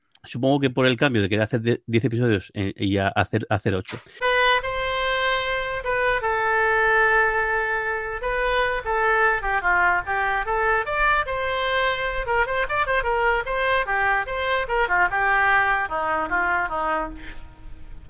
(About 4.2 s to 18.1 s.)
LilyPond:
\new Staff \with { instrumentName = "oboe" } { \time 4/4 \tempo 4 = 149 b'4 c''2. | b'4 a'2.~ | a'2 b'4. a'8~ | a'4 g'8 f'4 g'4 a'8~ |
a'8 d''4 c''2~ c''8 | ais'8 c''8 d''8 c''8 ais'4 c''4 | g'4 c''4 ais'8 f'8 g'4~ | g'4 dis'4 f'4 dis'4 | }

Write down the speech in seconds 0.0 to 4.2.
supongo que por el cambio de querer hacer 10 episodios eh, y a hacer, hacer 8,